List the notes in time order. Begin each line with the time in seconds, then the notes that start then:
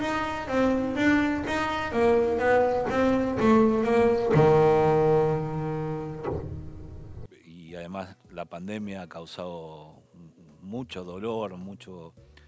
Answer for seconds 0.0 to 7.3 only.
0.00 D#4
0.47 C4
0.95 D4
1.46 D#4
1.92 A#3
2.38 B3
2.90 C4
3.39 A3
3.84 A#3
4.34 D#3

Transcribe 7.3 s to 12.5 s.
y además la pandemia ha causado mucho dolor, mucho,